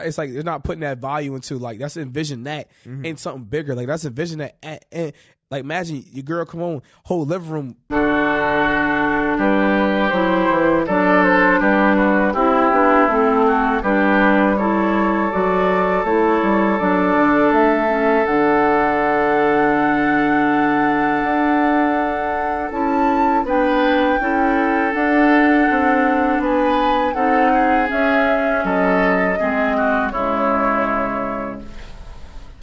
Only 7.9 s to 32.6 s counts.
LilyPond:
<<
  \new Staff \with { instrumentName = "flute" } { \time 4/4 \tempo 4 = 81 a'2 b'4 c''4 | d''8 c''8 b'4 g'4 a'4 | b'4 cis''4 d''4 cis''4 | d''4 e''4 fis''2~ |
fis''1 | a''4 g''2 fis''4~ | fis''4 gis''4 fis''4 e''4 | dis''2 cis''2 | }
  \new Staff \with { instrumentName = "oboe" } { \time 4/4 fis'2 g'2 | a'4 g'8 fis'8 e'4. fis'8 | g'4 a'2.~ | a'1~ |
a'1~ | a'4 b'4 a'2~ | a'4 b'4 a'8 gis'4. | a'4 gis'8 fis'8 e'2 | }
  \new Staff \with { instrumentName = "clarinet" } { \time 4/4 d'2. e'4 | d'2 e'8 d'8 c'4 | d'4 e'4 fis'4 e'4 | d'4. cis'8 d'2~ |
d'1 | e'4 d'4 e'4 d'4~ | d'2 dis'4 cis'4~ | cis'4 c'4 gis2 | }
  \new Staff \with { instrumentName = "bassoon" } { \time 4/4 d2 g4 fis8 e8 | fis4 g4 c'8 b8 a4 | g2 fis4 a8 g8 | fis8 d8 a4 d2~ |
d2 d'2 | cis'4 b4 cis'4 d'4 | c'4 b4 c'4 cis'4 | fis4 gis4 cis2 | }
>>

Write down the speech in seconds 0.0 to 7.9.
It's like they're not putting that value into like that's envision that Mm-hmm. in something bigger. Like that's envision that, and like imagine your girl come on whole living room.